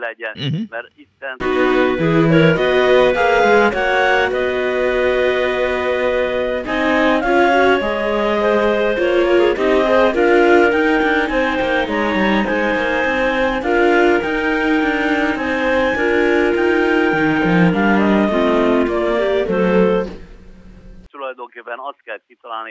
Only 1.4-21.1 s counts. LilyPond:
<<
  \new Staff \with { instrumentName = "clarinet" } { \time 4/4 \tempo 4 = 103 b'4. cis''8 dis''4 f''4 | fis''4 dis''2.~ | dis''4 gis''4 f''4 dis''4~ | dis''4 cis''4 dis''4 f''4 |
g''4 gis''8 g''8 ais''4 gis''4~ | gis''4 f''4 g''2 | gis''2 g''2 | f''8 dis''4. d''4 c''4 | }
  \new Staff \with { instrumentName = "clarinet" } { \time 4/4 fis'4 gis'8 ais'8 b'2 | cis''4 b'2.~ | b'4 dis''4 cis''2 | c''4. ais'16 gis'16 g'8 c''8 ais'4~ |
ais'4 c''4 cis''4 c''4~ | c''4 ais'2. | c''4 ais'2.~ | ais'4 f'4. g'8 a'4 | }
  \new Staff \with { instrumentName = "viola" } { \time 4/4 dis'4 e'4 fis'4 gis'4 | fis'1~ | fis'4 dis'4 f'8 fis'8 gis'4~ | gis'4 f'4 dis'8 gis'8 f'4 |
dis'1~ | dis'4 f'4 dis'2~ | dis'4 f'2 dis'4 | d'4 c'4 ais4 a4 | }
  \new Staff \with { instrumentName = "cello" } { \time 4/4 b4 e4 b4 ais8 gis8 | ais4 b2.~ | b4 c'4 cis'4 gis4~ | gis4 ais4 c'4 d'4 |
dis'8 d'8 c'8 ais8 gis8 g8 gis8 ais8 | c'4 d'4 dis'4 d'4 | c'4 d'4 dis'4 dis8 f8 | g4 a4 ais4 fis4 | }
>>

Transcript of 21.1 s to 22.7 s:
tulajdonképpen azt kell kitalálni,